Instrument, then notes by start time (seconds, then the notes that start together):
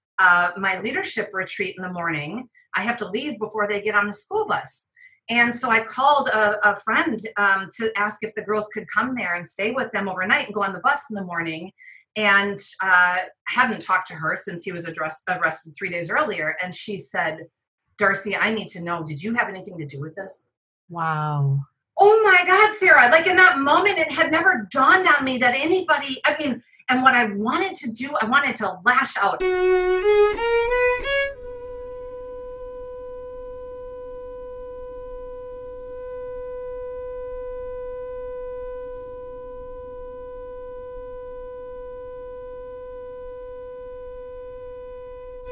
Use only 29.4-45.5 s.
violin
29.40 F#4
30.01 G#4
30.36 A#4
30.68 B4
31.03 C#5
31.34 B4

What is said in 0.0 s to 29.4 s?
uh, my leadership retreat in the morning. I have to leave before they get on the school bus. And so I called a, a friend um, to ask if the girls could come there and stay with them overnight and go on the bus in the morning. And uh, hadn't talked to her since he was addressed, arrested three days earlier. And she said, Darcy, I need to know, did you have anything to do with this? Wow oh my God, Sarah, like in that moment, it had never dawned on me that anybody, I mean, and what I wanted to do, I wanted to lash out.